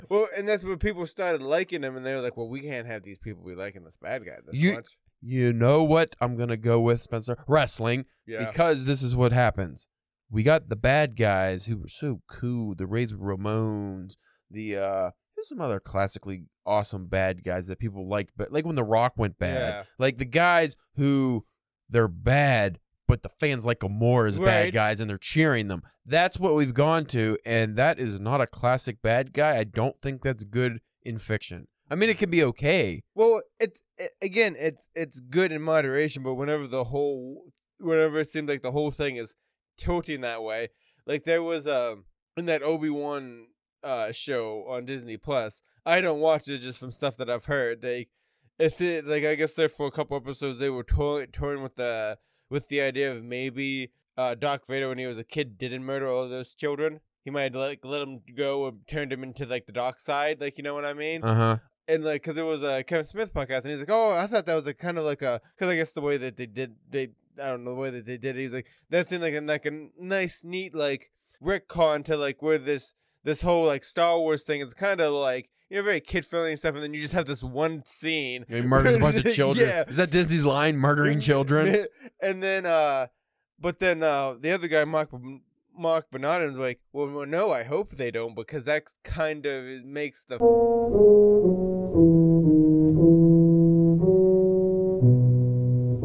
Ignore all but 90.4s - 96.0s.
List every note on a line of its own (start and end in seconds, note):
90.40 90.91 A#3
90.92 91.42 G#3
91.42 91.93 F#3
91.93 92.43 E3
92.43 92.94 D#3
92.98 94.00 E3
94.00 95.00 F#3
95.00 96.02 B2